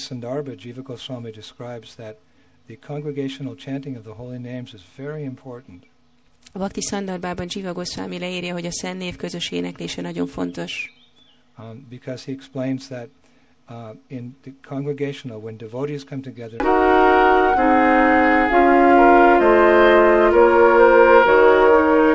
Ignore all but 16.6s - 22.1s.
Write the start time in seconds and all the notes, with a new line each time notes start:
16.60 D#4 F#4 A#4 F#5
17.55 C4 D#4 G#4
18.50 C#4 F4 F5
18.96 A#4
19.39 A3 C5 D#5
20.31 A#3 A#4 C#5
20.78 C5
21.24 D#3 F#4 C#5
21.72 D#4